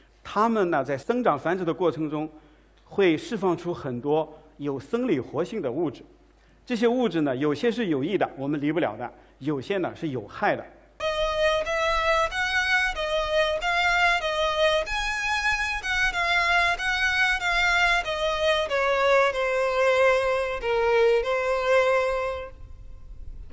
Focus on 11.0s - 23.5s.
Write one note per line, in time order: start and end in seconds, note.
11.00 11.64 D#5
11.65 12.29 E5
12.31 12.94 F#5
12.95 13.59 D#5
13.61 14.20 F5
14.20 14.84 D#5
14.86 15.82 G#5
15.82 16.12 F#5
16.12 16.76 F5
16.78 17.39 F#5
17.39 18.03 F5
18.04 18.68 D#5
18.69 19.32 C#5
19.32 20.60 C5
20.61 21.22 A#4
21.22 22.50 C5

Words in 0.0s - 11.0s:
它们呢在生长繁殖的过程中，会释放出很多有生理活性的物质。这些物质呢，有些是有益的，我们离不了的；有些呢是有害的。